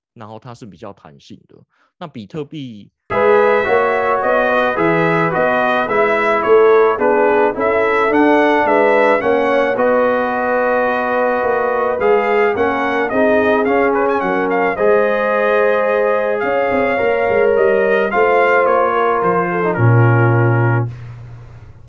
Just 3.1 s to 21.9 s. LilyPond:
<<
  \new Staff \with { instrumentName = "trumpet" } { \time 4/4 \tempo 4 = 108 e''2 dis''4 e''4 | dis''4 e''4 cis''4 b'4 | e''4 fis''4 e''4 fis''4 | dis''1 |
f''4 fis''4 dis''4 f''8 b'16 gis''16 | fis''8 f''8 dis''2. | f''2 dis''4 f''4 | cis''4 c''4 ais'2 | }
  \new Staff \with { instrumentName = "horn" } { \time 4/4 b'4 cis''4. b'4.~ | b'2 a'4 gis'4 | a'2 b'4 cis''4 | b'1~ |
b'4 ais'4 gis'2 | ais'4 c''2. | cis''2. c''4~ | c''8 ais'4 a'8 f'2 | }
  \new Staff \with { instrumentName = "trombone" } { \time 4/4 gis'4 fis'2 gis'4 | fis'4 e'2 d'4 | e'4 d'2 cis'4 | fis'1 |
gis'4 cis'4 dis'4 cis'4~ | cis'4 gis'2.~ | gis'4 ais'2 f'4~ | f'4.~ f'16 dis'16 cis'2 | }
  \new Staff \with { instrumentName = "tuba" } { \time 4/4 gis4 ais4 b4 e4 | b4 gis4 a4 b4 | cis'4 d'4 gis4 ais4 | b2. ais4 |
gis4 ais4 c'4 cis'4 | fis4 gis2. | cis'8 c'8 ais8 gis8 g4 a4 | ais4 f4 ais,2 | }
>>